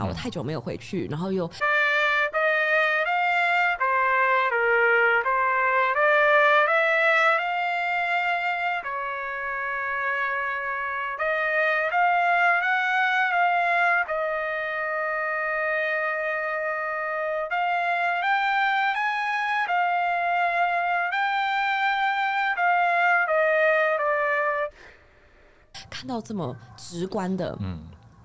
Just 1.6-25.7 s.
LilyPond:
\new Staff \with { instrumentName = "trumpet" } { \time 4/4 \tempo 4 = 83 d''4 dis''4 f''4 c''4 | ais'4 c''4 d''4 e''4 | f''2 cis''2~ | cis''4~ cis''16 dis''4 f''4 fis''8.~ |
fis''16 f''4 dis''2~ dis''8.~ | dis''2 f''4 g''4 | gis''4 f''2 g''4~ | g''4 f''4 dis''4 d''4 | }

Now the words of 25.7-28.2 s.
看到这么直观的嗯